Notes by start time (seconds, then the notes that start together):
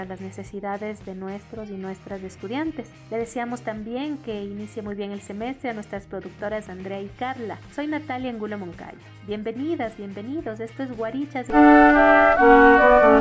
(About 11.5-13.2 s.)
11.50 D4 A4 F#5
11.93 G4 E5
12.35 A#3 C#4 F#4 F#5
12.77 B3 D5
13.01 A3 C#4